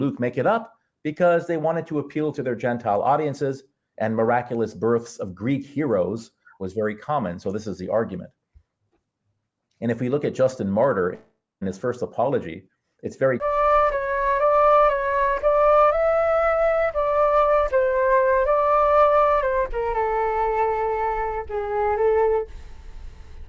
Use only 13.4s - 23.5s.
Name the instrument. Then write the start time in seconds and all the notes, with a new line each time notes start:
flute
13.40 D5
13.91 C#5
14.39 D5
14.88 C#5
15.42 D5
15.91 E5
16.93 D5
17.71 C5
18.45 D5
19.42 C5
19.72 A#4
19.94 A4
21.49 G#4
21.96 A4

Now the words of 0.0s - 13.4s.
Luke make it up? Because they wanted to appeal to their Gentile audiences, and miraculous births of Greek heroes was very common. So this is the argument. And if we look at Justin Martyr in his first apology, it's very